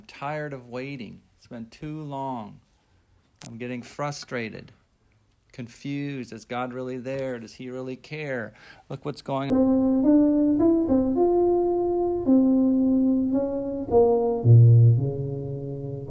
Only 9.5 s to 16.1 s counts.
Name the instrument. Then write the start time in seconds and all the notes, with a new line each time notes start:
tuba
9.50 C4
10.03 D4
10.59 E4
10.88 C4
11.15 F4
12.25 C4
13.32 C#4
13.90 A#3
14.43 A#2
14.97 C#3